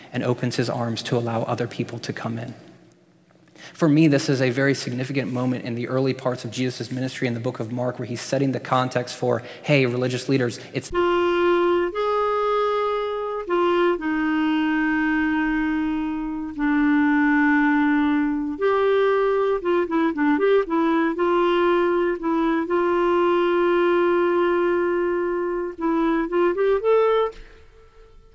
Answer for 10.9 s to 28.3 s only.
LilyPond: \new Staff \with { instrumentName = "clarinet" } { \time 4/4 \tempo 4 = 117 f'2 gis'2~ | gis'4 f'4 dis'2~ | dis'2. d'4~ | d'2. g'4~ |
g'4 f'8 e'8 d'8 g'8 e'4 | f'2 e'4 f'4~ | f'1~ | f'4 e'4 f'8 g'8 a'4 | }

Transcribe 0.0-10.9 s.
and opens his arms to allow other people to come in. For me, this is a very significant moment in the early parts of Jesus' ministry in the book of Mark where he's setting the context for hey, religious leaders, it's